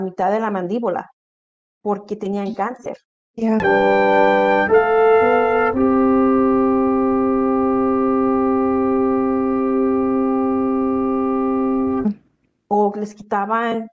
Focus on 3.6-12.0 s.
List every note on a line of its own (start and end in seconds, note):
3.60 4.65 G3
3.60 4.68 D4
3.60 4.68 B4
3.60 4.68 G5
4.68 5.20 A3
4.68 5.73 A4
4.68 12.05 C5
4.68 5.74 F5
5.20 5.73 B3
5.73 12.05 C4
5.73 12.05 G4
5.73 12.05 E5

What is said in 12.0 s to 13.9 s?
O les quitaban